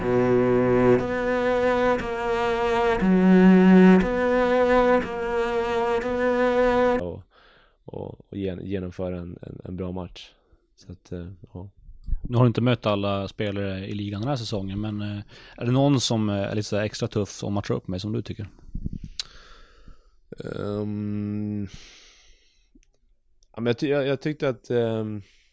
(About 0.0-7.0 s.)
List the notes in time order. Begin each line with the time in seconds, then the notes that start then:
0.00 B2
0.99 B3
2.00 A#3
3.00 F#3
4.01 B3
5.03 A#3
6.01 B3